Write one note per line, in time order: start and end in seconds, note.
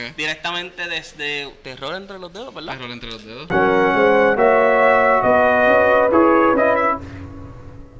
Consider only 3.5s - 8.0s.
3.50 3.93 F#3
3.50 4.36 C#4
3.50 3.94 A#4
3.50 4.37 F#5
3.93 4.36 G#3
3.93 4.36 C5
4.36 5.22 A#3
4.36 6.10 F#4
4.36 5.23 C#5
4.36 5.22 E5
5.22 5.67 B3
5.22 6.97 B4
5.22 6.09 D#5
5.67 6.10 C#4
6.11 6.53 E4
6.11 6.55 G#4
6.11 6.55 C#5
6.53 6.96 C#4
6.53 7.00 E4
6.53 6.75 D#5
6.75 6.97 E5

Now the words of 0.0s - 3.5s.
directamente desde Terror entre los dedos, ¿verdad? Error entre los dedos.